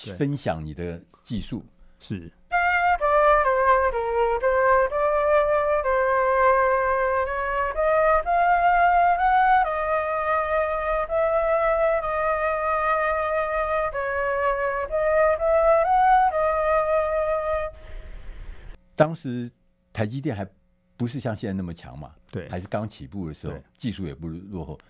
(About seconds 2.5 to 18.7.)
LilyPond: \new Staff \with { instrumentName = "flute" } { \time 4/4 \tempo 4 = 126 f''4 d''4 c''4 ais'4 | c''4 d''2 c''4~ | c''2 cis''4 dis''4 | f''2 fis''4 dis''4~ |
dis''2 e''2 | dis''1 | cis''2 dis''4 e''4 | fis''4 dis''2. | }